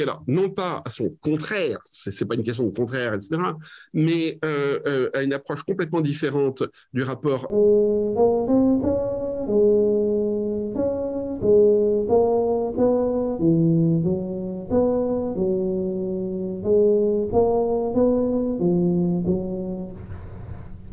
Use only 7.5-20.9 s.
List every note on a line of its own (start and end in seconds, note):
7.50 8.15 G#3
8.16 8.47 A#3
8.47 8.80 C4
8.82 9.47 C#4
9.47 10.75 G#3
10.75 11.40 C#4
11.42 12.07 G#3
12.08 12.74 A#3
12.77 13.39 B3
13.39 14.03 E3
14.03 14.69 F#3
14.70 15.35 B3
15.35 16.63 F#3
16.63 17.28 G#3
17.32 17.94 A#3
17.94 18.59 B3
18.59 19.24 F3
19.26 19.91 F#3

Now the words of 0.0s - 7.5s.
alors non pas à son contraire, c'est pas une question de contraire, etc., mais à une approche complètement différente du rapport